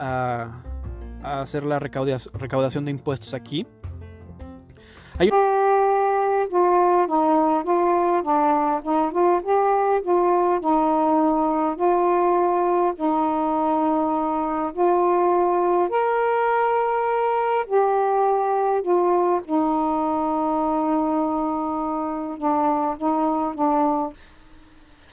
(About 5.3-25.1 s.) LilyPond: \new Staff \with { instrumentName = "saxophone" } { \time 4/4 \tempo 4 = 102 g'2 f'4 dis'4 | f'4 d'4 dis'8 f'8 g'4 | f'4 dis'2 f'4~ | f'4 dis'2. |
f'2 ais'2~ | ais'4 g'2 f'4 | dis'1~ | dis'4 d'4 dis'4 d'4 | }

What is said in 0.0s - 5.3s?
a, a hacer la recaudación de impuestos aquí hay